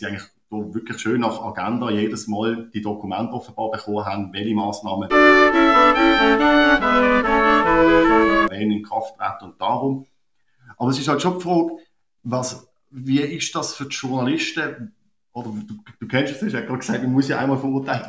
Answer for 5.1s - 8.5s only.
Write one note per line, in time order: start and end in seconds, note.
5.10 5.52 D4
5.10 5.52 F#4
5.10 6.80 A4
5.10 5.52 D5
5.52 5.73 C#4
5.52 5.73 E4
5.52 5.94 E5
5.73 5.94 B3
5.73 5.97 D4
5.94 6.16 C#4
5.94 6.17 E4
5.94 6.37 G5
6.17 6.38 A3
6.17 6.37 C#4
6.37 6.59 D4
6.37 6.79 D4
6.37 6.80 F#5
6.61 6.81 C#4
6.79 7.21 G#3
6.79 7.23 B3
6.79 7.22 B4
6.79 7.01 E5
7.02 7.23 D5
7.22 7.63 A3
7.22 7.44 C#4
7.22 7.86 A4
7.22 7.64 C#5
7.44 7.65 D4
7.63 8.05 E3
7.63 8.48 E4
7.63 8.07 B4
7.87 8.03 G#4
8.03 8.27 A3
8.03 8.24 A4
8.03 8.48 C#5
8.27 8.48 G#3
8.27 8.48 C#5